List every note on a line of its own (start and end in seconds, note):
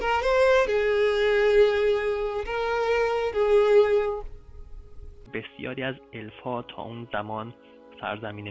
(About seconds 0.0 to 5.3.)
0.00 0.22 A#4
0.22 0.66 C5
0.67 2.44 G#4
2.45 3.32 A#4
3.32 4.21 G#4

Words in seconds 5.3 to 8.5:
بسیاری از الف ها تا اون زمان سرزمین